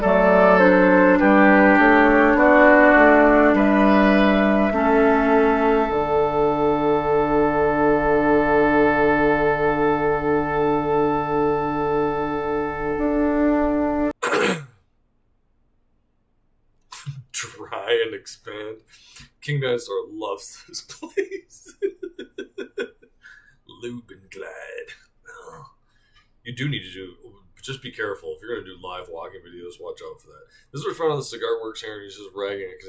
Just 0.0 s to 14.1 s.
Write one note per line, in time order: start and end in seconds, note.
0.00 1.20 F#3
0.00 0.59 A3
0.00 1.18 A4
0.00 0.59 D5
0.59 4.71 D4
0.59 1.17 C5
1.18 1.78 G3
1.18 2.37 G4
1.18 1.76 B4
1.78 2.34 A3
1.78 2.38 C#5
2.34 2.93 B3
2.34 3.54 F#4
2.34 3.56 D5
2.95 3.53 A3
3.53 4.71 G3
3.53 4.72 B4
3.53 5.91 E5
4.71 5.88 A3
4.71 5.90 C#4
4.71 14.11 A4
5.89 12.95 D3
5.89 14.11 D4
5.89 14.11 F#5
12.98 14.11 D4